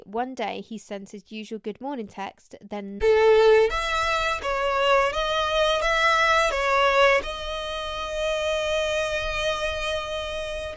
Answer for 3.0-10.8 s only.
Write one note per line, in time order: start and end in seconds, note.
3.01 3.70 A4
3.70 4.40 E5
4.42 5.12 C#5
5.12 5.81 D#5
5.81 6.50 E5
6.50 7.21 C#5
7.22 10.75 D#5